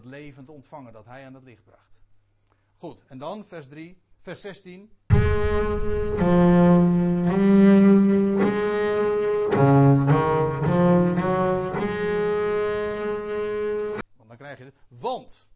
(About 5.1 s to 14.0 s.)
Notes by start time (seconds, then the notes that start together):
5.11 G#3
6.19 F3
7.30 G3
8.43 G#3
9.55 C#3
10.10 D#3
10.66 F3
11.20 F#3
11.78 G#3